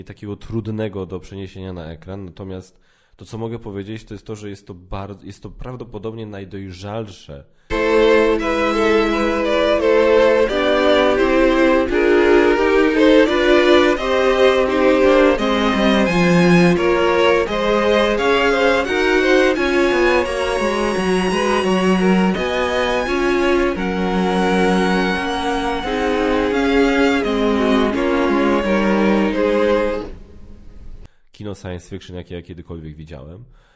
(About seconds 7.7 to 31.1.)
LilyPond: <<
  \new Staff \with { instrumentName = "violin" } { \time 4/4 \tempo 4 = 86 c''4 e''4. d''8 c''4 | d''4 c''4 ais'4. c''8 | d''4 dis''4 c''4 dis''4 | gis''4 cis''4 dis''4 f''4 |
fis''4 gis''4 ais''2~ | ais''4 gis''2 fis''4~ | fis''2. f''4 | dis''4 cis''2 c''4 | }
  \new Staff \with { instrumentName = "violin" } { \time 4/4 a'4 b'8 a'8 b'4 a'4 | g'2 gis'4 g'8 a'8 | b'4 c''4 g'4 c''4~ | c''4 ais'4 c''4 cis''8 c''8 |
ais'8 c''8 cis''2~ cis''8 b'8 | cis''8 ais'8 dis''4 cis''4 ais'4~ | ais'2 gis'2~ | gis'8 fis'8 f'4 ais'4 gis'4 | }
  \new Staff \with { instrumentName = "viola" } { \time 4/4 e'1 | d'4 e'4 f'4 dis'4 | f'4 g'4 dis'8 d'8 c'4 | f'2 gis'2 |
fis'4 f'4 fis'2~ | fis'2 f'4 cis'4~ | cis'2 dis'4 cis'4 | c'4 cis'4 dis'2 | }
  \new Staff \with { instrumentName = "cello" } { \time 4/4 a4 gis2 a4 | b4 c'4 d'4 dis'4 | d'4 c'4. ais8 gis8 g8 | f4 ais4 gis4 cis'4 |
dis'4 cis'8 b8 ais8 gis8 fis8 gis8 | fis4 b4 cis'4 fis4~ | fis4 ais4 c'4 cis'4 | gis4 ais8 gis8 g4 gis4 | }
>>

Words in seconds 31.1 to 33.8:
kino science fiction, jakie ja kiedykolwiek widziałem.